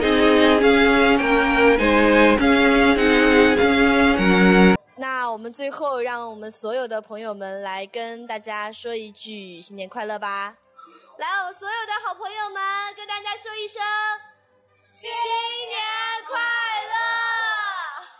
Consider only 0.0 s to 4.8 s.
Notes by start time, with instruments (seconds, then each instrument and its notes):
0.00 cello C4, viola D#4, violin G#4 D#5
0.58 viola C#4, cello C#4, violin F5
1.17 cello A#3, violin A#4 G5
1.77 cello G#3, viola D#4, violin C5 G#5
2.37 viola C#4, cello C#4, violin G#4 F5
2.95 cello C4, viola D#4, violin F#5
3.57 viola C#4, cello C#4, violin F5
4.16 cello F#3, violin A#4 F#5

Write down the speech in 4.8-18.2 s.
那我们最后让我们所有的朋友们来跟大家说一句新年快乐吧。来，我们所有的好朋友们跟大家说一声。新年快乐！